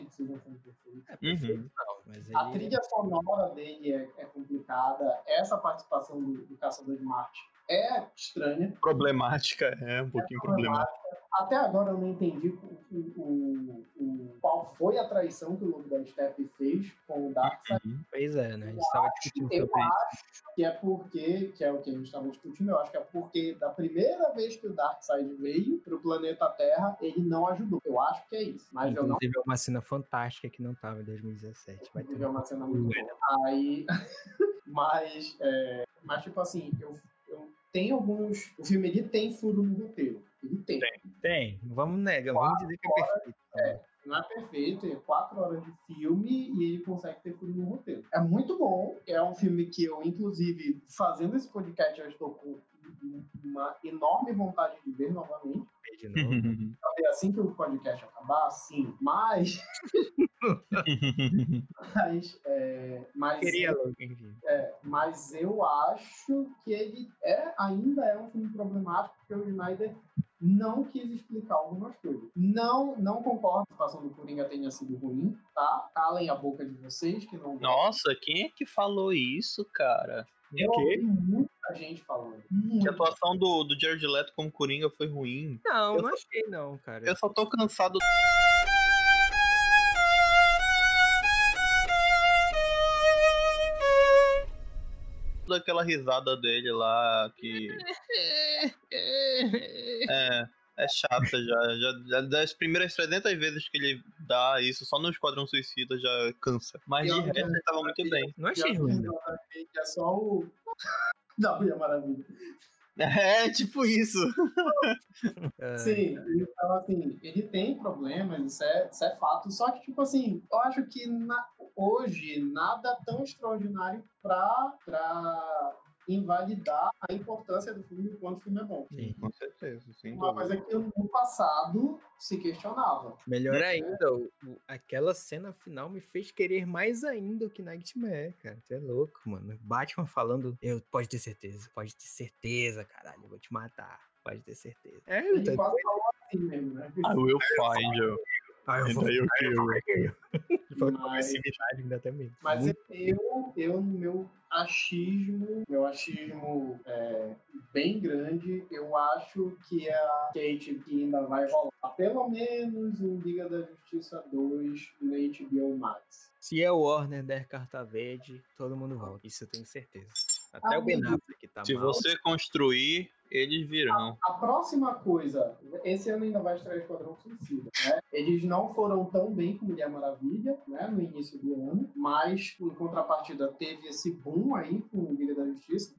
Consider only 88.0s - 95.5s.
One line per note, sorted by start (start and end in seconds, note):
88.00 88.65 F5
88.66 89.30 G5
89.32 89.94 G#5
89.94 90.59 F5
90.59 91.22 F#5
91.22 91.55 G#5
91.55 91.87 F#5
91.88 92.52 F5
92.52 93.80 D#5
93.80 94.44 C#5